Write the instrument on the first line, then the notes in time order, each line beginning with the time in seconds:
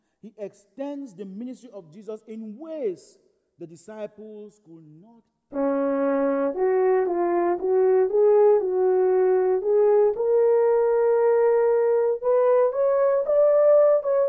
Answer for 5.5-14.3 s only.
horn
5.52 C#4
6.54 F#4
7.06 F4
7.59 F#4
8.09 G#4
8.60 F#4
9.61 G#4
10.16 A#4
12.21 B4
12.72 C#5
13.26 D5
14.03 C#5